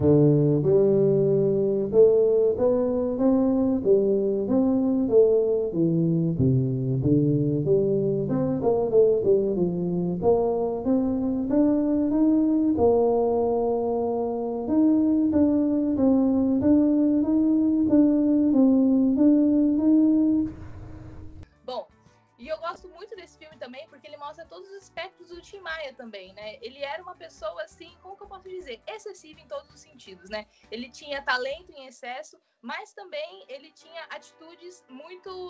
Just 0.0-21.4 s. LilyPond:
\new Staff \with { instrumentName = "tuba" } { \time 4/4 \tempo 4 = 94 d4 g2 a4 | b4 c'4 g4 c'4 | a4 e4 c4 d4 | g4 c'8 ais8 a8 g8 f4 |
ais4 c'4 d'4 dis'4 | ais2. dis'4 | d'4 c'4 d'4 dis'4 | d'4 c'4 d'4 dis'4 | }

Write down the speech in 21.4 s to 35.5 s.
Bom, e eu gosto muito desse filme também porque ele mostra todos os aspectos do Tim Maia também, né? Ele era uma pessoa assim, como que eu posso dizer, excessiva em todos os sentidos, né? Ele tinha talento em excesso, mas também ele tinha atitudes muito